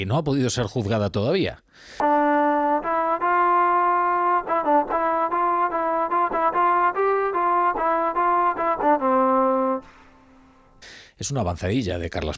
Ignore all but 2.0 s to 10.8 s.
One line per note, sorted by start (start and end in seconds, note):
2.00 2.82 D4
2.83 3.21 E4
3.21 4.44 F4
4.47 4.64 E4
4.64 4.85 D4
4.91 5.30 E4
5.30 5.71 F4
5.71 6.10 E4
6.10 6.31 F4
6.32 6.52 E4
6.53 6.94 F4
6.95 7.33 G4
7.33 7.74 F4
7.77 8.15 E4
8.15 8.56 F4
8.57 8.77 E4
8.81 8.99 D4
8.99 9.82 C4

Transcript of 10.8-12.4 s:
es una avanzadilla de Carlos